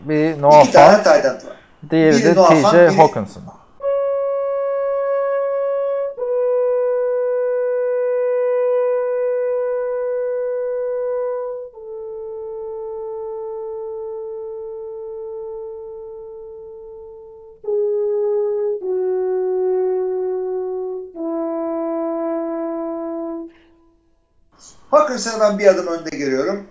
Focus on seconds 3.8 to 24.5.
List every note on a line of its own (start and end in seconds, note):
3.80 6.15 C#5
6.17 11.73 B4
11.73 17.61 A4
17.63 18.81 G#4
18.81 21.14 F#4
21.14 23.50 E4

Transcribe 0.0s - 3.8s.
Bir Noah İki tane Fant, tight end var. diğeri biri de TJ Hawkinson.